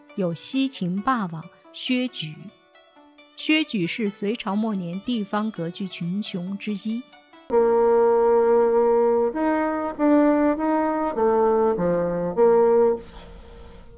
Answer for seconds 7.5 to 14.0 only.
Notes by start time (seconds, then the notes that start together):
7.50 A#3
9.33 D#4
9.98 D4
10.57 D#4
11.15 A3
11.76 F3
12.35 A#3